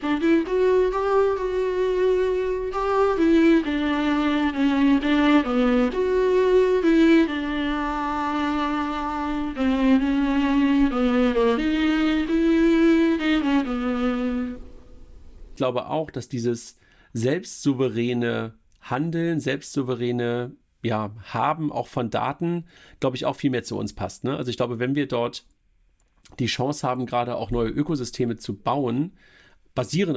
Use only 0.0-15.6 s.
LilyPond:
\new Staff \with { instrumentName = "viola" } { \time 4/4 \tempo 4 = 132 d'8 e'8 fis'4 g'4 fis'4~ | fis'2 g'4 e'4 | d'2 cis'4 d'4 | b4 fis'2 e'4 |
d'1~ | d'4 c'4 cis'2 | b4 ais8 dis'4. e'4~ | e'4 dis'8 cis'8 b2 | }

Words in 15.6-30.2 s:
glaube auch, dass dieses selbstsouveräne Handeln, selbstsouveräne ja, Haben auch von Daten, glaube ich, auch viel mehr zu uns passt. Ne? Also ich glaube, wenn wir dort die Chance haben, gerade auch neue Ökosysteme zu bauen, basierend